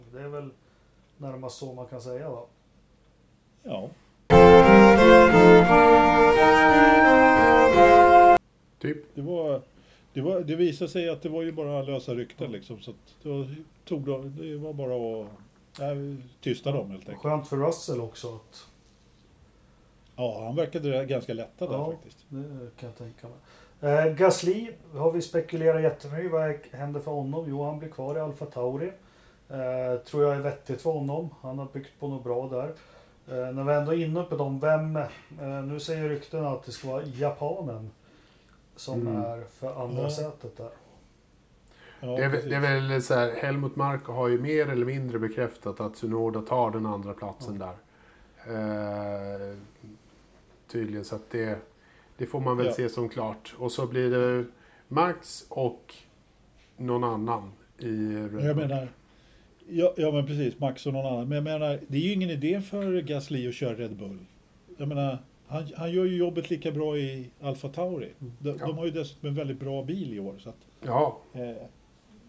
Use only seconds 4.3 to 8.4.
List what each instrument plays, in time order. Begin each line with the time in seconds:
4.30 double bass F3, saxophone C4, violin A4, flute F5
4.63 double bass G3, violin A#4
4.96 double bass A3, saxophone F4, violin C5
5.29 double bass F3, saxophone D#4, violin A4
5.65 double bass A#3, saxophone D4, violin A#4
6.35 saxophone D#4, double bass D#4, flute G5
6.69 double bass D4
7.02 double bass C4, violin C5
7.38 double bass A#3
7.69 double bass G#3, saxophone F4, flute F5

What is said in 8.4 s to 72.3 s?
Typ. det var... Det, var, det visade sig att det var ju bara lösa rykten liksom. Så att det, var, tog det var bara att nej, tysta dem helt enkelt. Skönt för Russell också att Ja, han verkade ganska lättad där Ja. faktiskt. Det kan jag tänka mig. Eh, Gasly har vi spekulerat jättemycket. Vad händer för honom? Jo, han blir kvar i Alfa Tauri. Eh, tror jag är vettigt för honom. Han har byggt på något bra där. Eh, när vi ändå är inne på dem, vem... Eh, nu säger ryktena att det ska vara japanen som Mm. är för andra Ja. sätet där. Ja, det, är, det är väl så här, Helmut Marko har ju mer eller mindre bekräftat att Sunoda tar den andra platsen där. Eh, tydligen, så att det, det får man väl Ja. se som klart. Och så blir det Max och någon annan i Jag menar, ja, ja men precis, Max och någon annan. Men jag menar, det är ju ingen idé för Gasly att köra Red Bull. Jag menar, han, han gör ju jobbet lika bra i Alfa Tauri. De, Ja. de har ju dessutom en väldigt bra bil i år. Så att, Ja, eh,